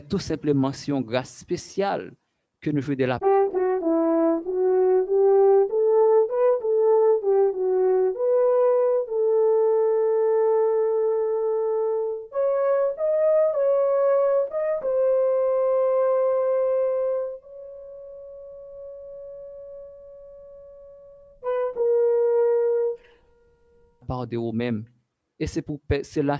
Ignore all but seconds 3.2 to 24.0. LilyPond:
\new Staff \with { instrumentName = "horn" } { \time 4/4 \tempo 4 = 97 g'8 fis'8 e'4 fis'4 g'4 | a'4 b'8 a'4 g'8 fis'4 | b'4. a'2~ a'8~ | a'2~ a'8. cis''4 dis''16~ |
dis''8. cis''4. dis''8 c''4~ c''16~ | c''2. cis''4~ | cis''1~ | cis''4. b'8 ais'2 | }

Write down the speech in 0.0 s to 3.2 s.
tout simplement c'est une grâce spéciale que nous jouons de la